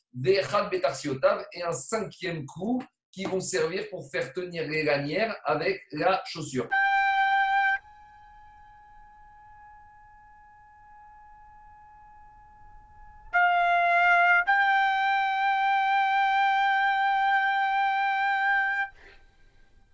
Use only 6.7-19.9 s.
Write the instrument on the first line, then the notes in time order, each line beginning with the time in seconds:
trumpet
6.70 G5
7.80 G#5
13.33 F5
14.46 G5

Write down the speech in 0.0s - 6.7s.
Vechad betarsiotav et un cinquième clou qui vont servir pour faire tenir les lanières avec la chaussure.